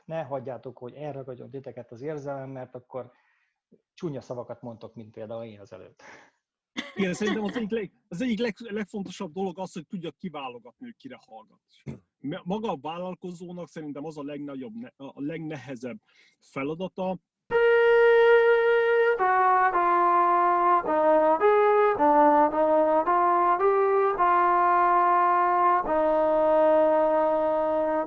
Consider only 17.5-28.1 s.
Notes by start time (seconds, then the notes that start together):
17.51 A#4
19.18 F#4
19.73 F4
20.86 D#4
21.40 G#4
21.97 D4
22.50 D#4
23.05 F4
23.59 G4
24.17 F4
25.86 D#4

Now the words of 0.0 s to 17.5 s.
Ne hagyjátok, hogy elragadjon titeket az érzelem, mert akkor csúnya szavakat mondtok, mint például én az előtt. Igen, szerintem az egyik, leg, az egyik leg, legfontosabb dolog az, hogy tudja kiválogatni, hogy kire hallgat. Maga a vállalkozónak szerintem az a legnagyobb, a legnehezebb feladata,